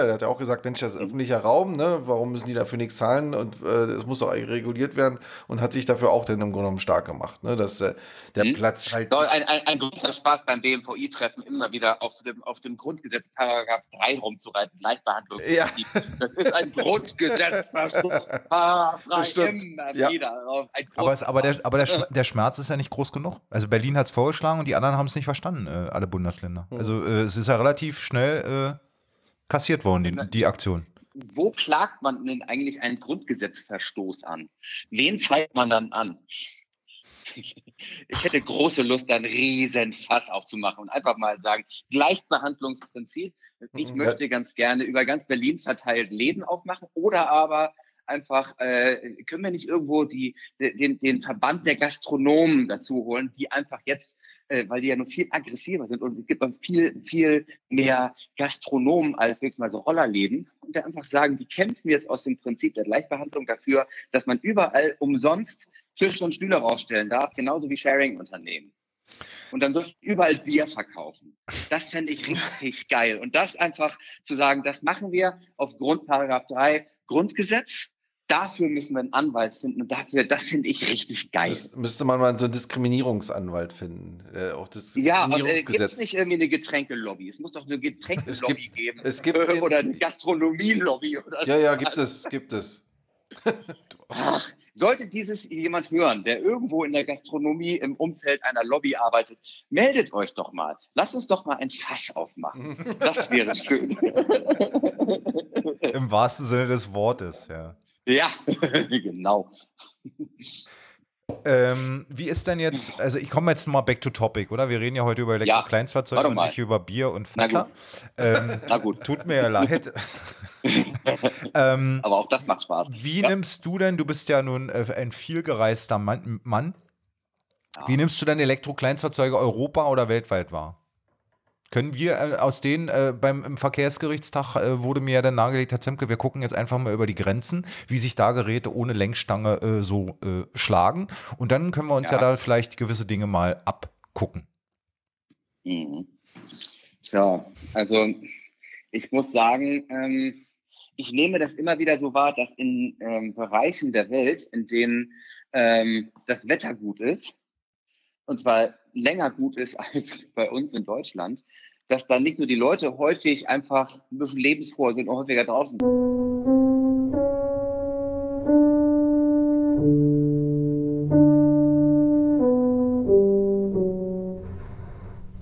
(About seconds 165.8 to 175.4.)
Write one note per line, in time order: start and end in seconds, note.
165.80 166.45 B3
166.45 167.11 C4
167.12 168.44 C#4
168.45 169.77 D4
169.78 171.10 D3
171.10 172.39 D4
172.39 173.05 B3
173.07 173.73 G3
173.73 174.39 F#3